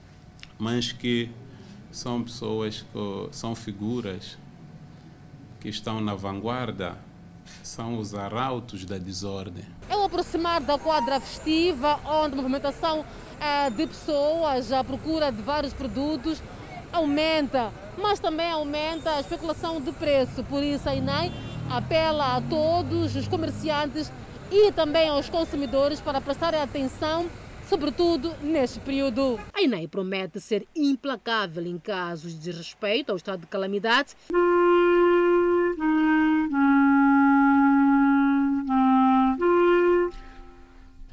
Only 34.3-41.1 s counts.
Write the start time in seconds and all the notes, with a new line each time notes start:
34.30 F4
35.76 D#4
36.48 C#4
38.65 C4
39.37 F4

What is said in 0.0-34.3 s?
mas que são pessoas, que, são figuras que estão na vanguarda, são os arautos da desordem. É o aproximar da quadra festiva, onde a movimentação eh, de pessoas à procura de vários produtos aumenta, mas também aumenta a especulação de preço. Por isso, a INAI apela a todos os comerciantes e também aos consumidores para prestarem atenção, sobretudo neste período. A INAI promete ser implacável em casos de desrespeito ao estado de calamidade,